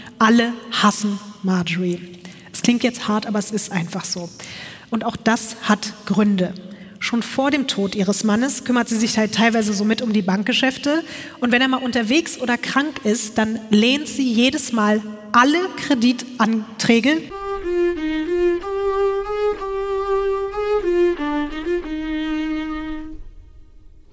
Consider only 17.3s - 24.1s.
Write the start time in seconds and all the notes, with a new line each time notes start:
17.30 G4
17.63 F4
17.96 D#4
18.26 F4
18.62 G4
19.25 G#4
19.59 G4
20.52 G#4
20.83 F4
21.17 D4
21.51 D#4
21.65 F4
21.84 D#4